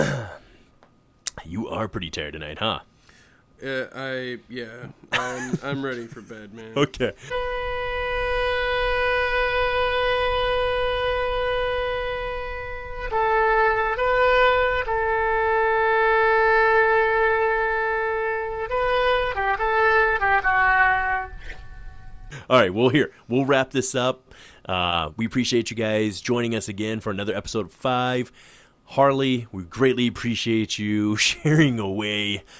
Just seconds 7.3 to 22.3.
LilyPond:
\new Staff \with { instrumentName = "oboe" } { \time 4/4 \tempo 4 = 137 b'1~ | b'1~ | b'1~ | b'4~ b'16 a'2 b'8.~ |
b'4~ b'16 a'2~ a'8.~ | a'1~ | a'2 b'4. g'8 | a'4. g'8 fis'2 | }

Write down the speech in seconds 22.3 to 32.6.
all right. Well, here we'll wrap this up. Uh, we appreciate you guys joining us again for another episode of five. Harley, we greatly appreciate you sharing away